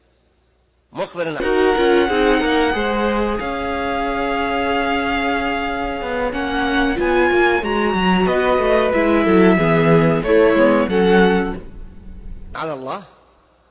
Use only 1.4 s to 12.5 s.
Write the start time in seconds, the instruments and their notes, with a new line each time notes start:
1.40 cello D#4, viola F#4, violin A#4 F#5
1.76 cello C#4, viola F4
2.08 cello C4, viola D#4, violin G#4
2.40 cello A#3, violin A#4
2.72 cello G#3, viola G#4, violin C5
3.39 cello C#4, violin C#5 F5
6.01 cello B3
6.31 cello A#3, viola C#4, violin F#5
6.95 cello B3, viola F4, violin G#5
7.30 cello A#3
7.62 cello G#3, viola F#4, violin A#5
7.94 cello F#3
8.26 cello B3, violin B4 D#5
8.58 cello A3
8.92 cello G#3, viola E4, violin E5
9.24 cello F#3, violin A4
9.57 cello E3, viola B3, violin G#4
10.22 cello A3, viola A3, violin E4 C#5
10.54 cello G#3, viola B3
10.87 cello F#3, viola C#4, violin A4 F#5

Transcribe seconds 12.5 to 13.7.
على الله